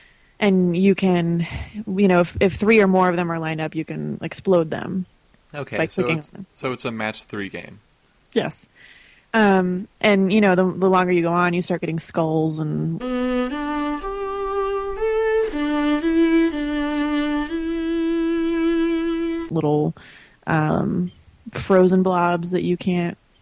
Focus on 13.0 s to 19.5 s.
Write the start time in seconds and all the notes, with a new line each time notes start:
13.00 B3
13.50 D4
14.02 G4
14.96 A4
15.52 D4
16.02 E4
16.51 D4
17.48 E4